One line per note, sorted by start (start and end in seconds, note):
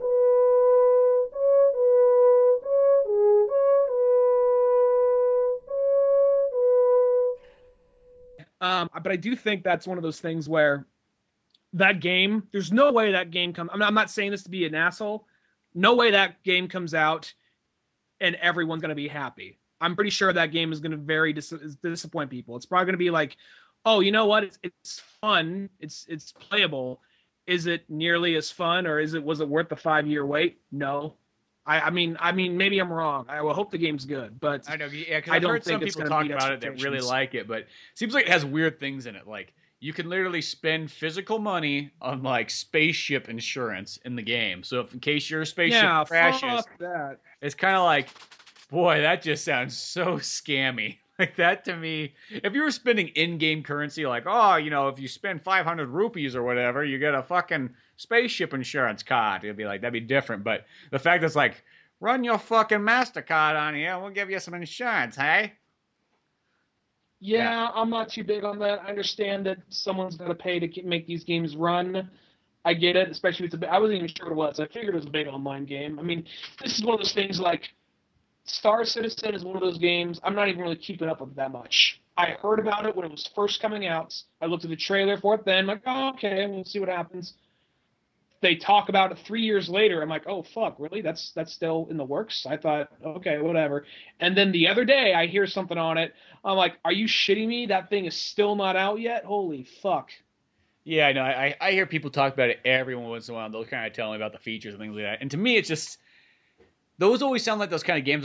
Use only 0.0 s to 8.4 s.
0.00 1.30 B4
1.32 1.73 C#5
1.73 2.60 B4
2.62 3.05 C#5
3.05 3.48 G#4
3.48 3.88 C#5
3.88 5.62 B4
5.67 6.51 C#5
6.51 7.38 B4